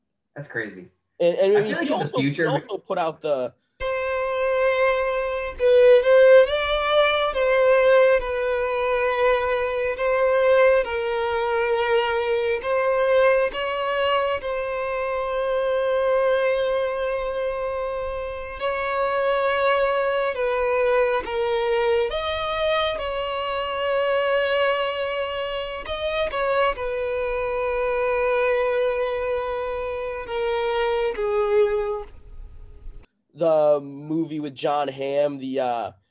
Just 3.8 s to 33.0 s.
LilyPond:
\new Staff \with { instrumentName = "violin" } { \time 4/4 \tempo 4 = 68 c''2 b'8 c''8 d''4 | c''4 b'2 c''4 | ais'2 c''4 cis''4 | c''1~ |
c''8. cis''2 b'4 ais'16~ | ais'8. dis''4 cis''2~ cis''16~ | cis''4 dis''8 cis''8 b'2~ | b'2 ais'4 gis'4 | }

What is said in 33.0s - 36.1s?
the movie with Jon Hamm, the uh,